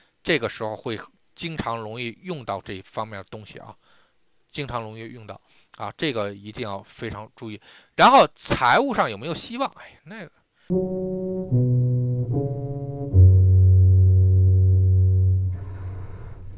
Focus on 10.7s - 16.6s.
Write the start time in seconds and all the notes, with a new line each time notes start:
10.70 F#3
11.50 B2
12.33 C#3
13.12 F#2